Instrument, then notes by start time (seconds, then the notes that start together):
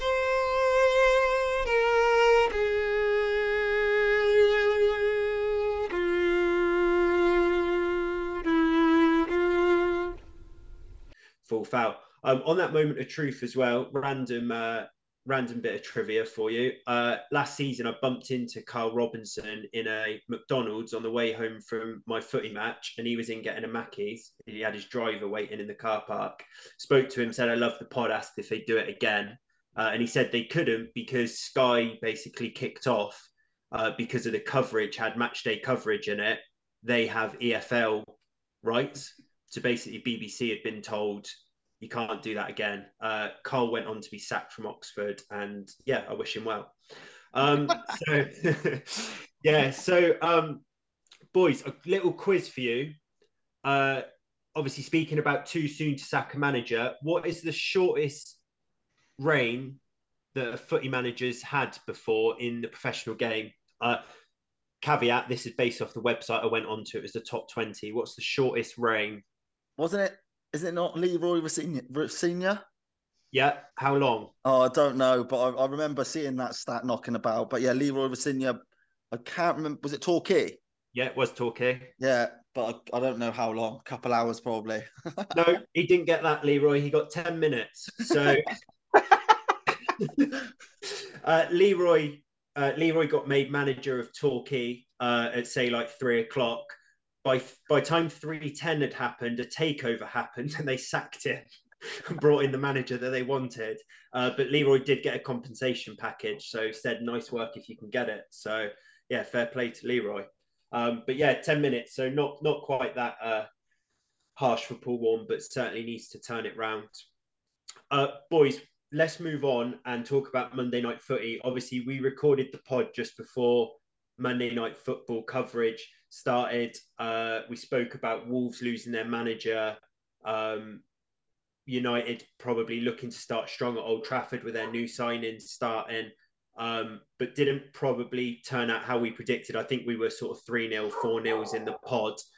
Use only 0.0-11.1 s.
violin
0.00 C5
1.65 A#4
2.52 G#4
5.91 F4
8.44 E4
9.28 F4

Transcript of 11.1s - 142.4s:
fall foul. Um, on that moment of truth as well, random uh, random bit of trivia for you. Uh, last season, I bumped into Carl Robinson in a McDonald's on the way home from my footy match, and he was in getting a Mackey's. He had his driver waiting in the car park. Spoke to him, said, I love the pod, asked if they'd do it again. Uh, and he said they couldn't because Sky basically kicked off uh, because of the coverage, had match day coverage in it. They have EFL rights. So basically, BBC had been told you can't do that again. Uh, Carl went on to be sacked from Oxford, and yeah, I wish him well. Um, so, yeah, so um, boys, a little quiz for you. Uh, obviously, speaking about too soon to sack a manager, what is the shortest reign that a footy manager's had before in the professional game? Uh, caveat: This is based off the website I went on to. It was the top twenty. What's the shortest reign? Wasn't it is it not Leroy Rosenior? Yeah. How long? Oh, I don't know, but I, I, remember seeing that stat knocking about. But yeah, Leroy Rosenior. I can't remember. Was it Torquay? Yeah, it was Torquay. Yeah, but I, I don't know how long. A couple hours probably. no, he didn't get that, Leroy. He got ten minutes. So uh, Leroy. Uh, Leroy got made manager of Torquay uh, at say like three o'clock by by time 310 had happened a takeover happened and they sacked him and brought in the manager that they wanted uh, but leroy did get a compensation package so said nice work if you can get it so yeah, fair play to Leroy. Um, but yeah, ten minutes, so not not quite that uh, harsh for Paul Warne, but certainly needs to turn it round. Uh, boys, let's move on and talk about Monday Night Footy. Obviously, we recorded the pod just before Monday Night Football coverage started. Uh, we spoke about Wolves losing their manager. Um, United probably looking to start strong at Old Trafford with their new signings starting, um, but didn't probably turn out how we predicted. I think we were sort of 3 0, 4 0s in the pod.